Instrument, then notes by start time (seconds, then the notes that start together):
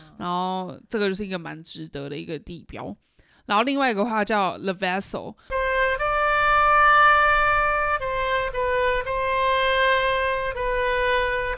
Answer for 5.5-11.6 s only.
oboe
5.50 C5
5.98 D5
8.00 C5
8.53 B4
9.05 C5
10.54 B4